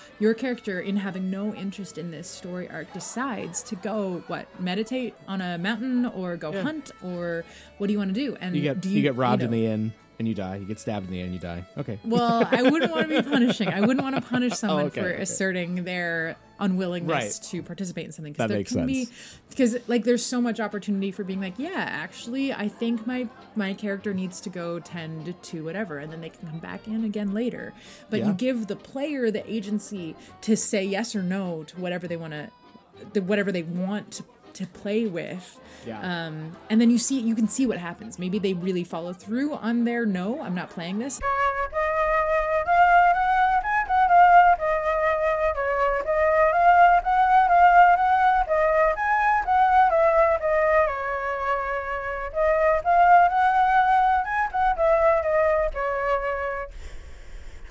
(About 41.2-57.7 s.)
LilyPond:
\new Staff \with { instrumentName = "flute" } { \time 4/4 \tempo 4 = 124 cis''4 dis''2 f''4 | fis''4 gis''8 fis''8 f''4 dis''4~ | dis''4 cis''4 dis''4 f''4 | fis''4 f''4 fis''4 dis''4 |
gis''4 fis''4 e''4 dis''4 | cis''2. dis''4 | f''4 fis''2 gis''8 fis''8 | e''4 dis''4 cis''2 | }